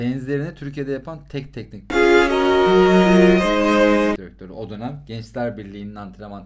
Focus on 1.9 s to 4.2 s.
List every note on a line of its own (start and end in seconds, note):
1.90 2.65 C#4
1.90 2.28 F4
1.90 2.30 G#4
1.90 2.28 F5
2.28 3.03 F#4
2.28 3.38 A#4
2.28 4.16 D#5
2.66 3.41 F#3
3.04 3.42 F4
3.38 4.16 G#3
3.38 4.16 D#4
3.38 4.13 C5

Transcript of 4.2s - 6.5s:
direktörü. O dönem Gençler Birliği'nin antrenman